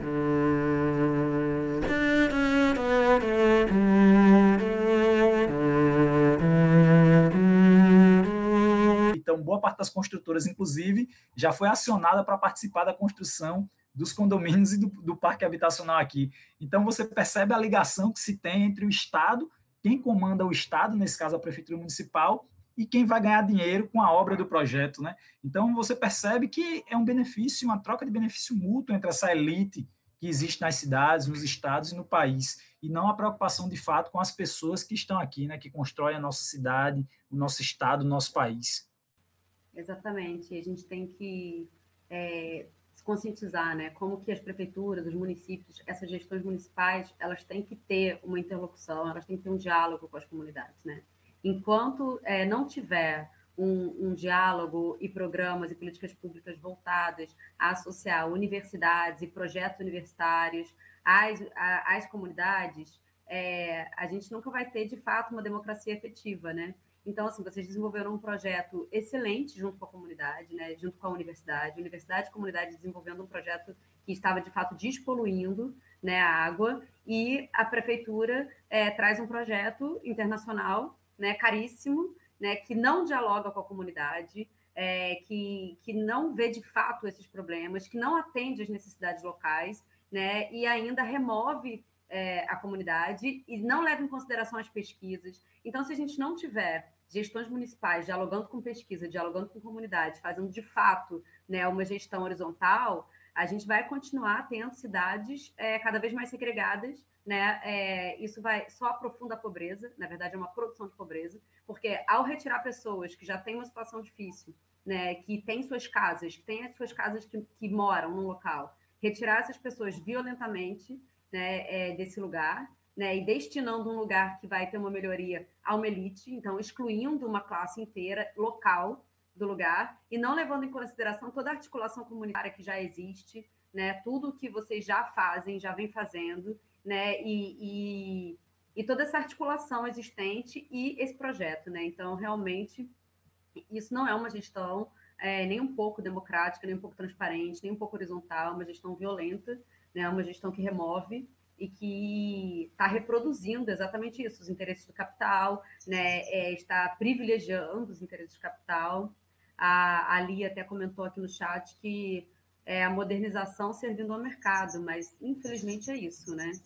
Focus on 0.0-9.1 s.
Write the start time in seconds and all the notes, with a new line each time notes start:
0.00 D3
1.88 D4
2.30 C#4
2.76 B3
3.21 A3
3.69 G3
4.59 A3
5.48 D3
6.40 E3
7.33 F#3
8.24 G#3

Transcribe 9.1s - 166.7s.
Então, boa parte das construtoras, inclusive, já foi acionada para participar da construção dos condomínios e do, do parque habitacional aqui. Então, você percebe a ligação que se tem entre o Estado, quem comanda o Estado, nesse caso a Prefeitura Municipal, e quem vai ganhar dinheiro com a obra do projeto, né? Então você percebe que é um benefício, uma troca de benefício mútuo entre essa elite que existe nas cidades, nos estados e no país, e não a preocupação de fato com as pessoas que estão aqui, né, que constroem a nossa cidade, o nosso estado, o nosso país. Exatamente. A gente tem que é, se conscientizar, né, como que as prefeituras, os municípios, essas gestões municipais, elas têm que ter uma interlocução, elas têm que ter um diálogo com as comunidades, né? Enquanto é, não tiver um, um, diálogo e programas e políticas públicas voltadas a associar universidades e projetos universitários às, às comunidades, é, a gente nunca vai ter, de fato, uma democracia efetiva, né? Então, assim, vocês desenvolveram um projeto excelente junto com a comunidade, né, junto com a universidade, universidade e comunidade desenvolvendo um projeto que estava, de fato, despoluindo né, a água, e a prefeitura é, traz um projeto internacional né, caríssimo, né, que não dialoga com a comunidade, é, que, que não vê de fato esses problemas, que não atende às necessidades locais, né, e ainda remove é, a comunidade e não leva em consideração as pesquisas. Então, se a gente não tiver gestões municipais dialogando com pesquisa, dialogando com comunidade, fazendo de fato né, uma gestão horizontal, a gente vai continuar tendo cidades é, cada vez mais segregadas, né? É, isso vai só aprofunda a pobreza, na verdade é uma produção de pobreza, porque ao retirar pessoas que já têm uma situação difícil, né, que têm suas casas, que têm as suas casas que, que moram no local, retirar essas pessoas violentamente né, é, desse lugar, né, e destinando um lugar que vai ter uma melhoria a uma elite, então excluindo uma classe inteira local do lugar e não levando em consideração toda a articulação comunitária que já existe, né, tudo que vocês já fazem, já vem fazendo, né, e, e, e toda essa articulação existente e esse projeto, né, então realmente isso não é uma gestão é, nem um pouco democrática, nem um pouco transparente, nem um pouco horizontal, é uma gestão violenta, né, uma gestão que remove e que está reproduzindo exatamente isso, os interesses do capital, né, é, está privilegiando os interesses do capital. A, a Lia até comentou aqui no chat que é a modernização servindo ao mercado, mas infelizmente é isso, né?